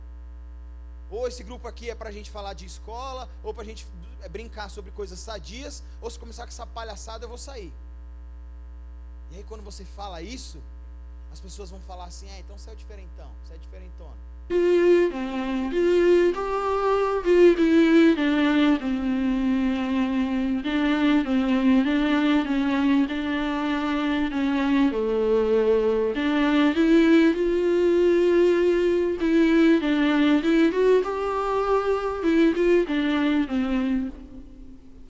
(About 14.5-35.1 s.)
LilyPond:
\new Staff \with { instrumentName = "viola" } { \time 4/4 \tempo 4 = 98 f'4 c'4 f'4 g'4~ | g'8 f'8 e'4 d'4 c'4~ | c'2 d'4 c'4 | d'4 cis'4 d'2 |
cis'4 a2 d'4 | e'4 f'2. | e'4 d'4 e'8 fis'8 g'4~ | g'4 e'8 f'8 d'4 c'4 | }